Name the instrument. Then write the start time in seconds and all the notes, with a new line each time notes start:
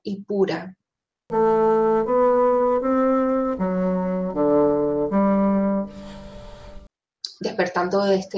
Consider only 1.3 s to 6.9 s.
bassoon
1.30 A3
2.05 B3
2.81 C4
3.58 F#3
4.33 D3
5.10 G3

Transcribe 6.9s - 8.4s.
Despertando este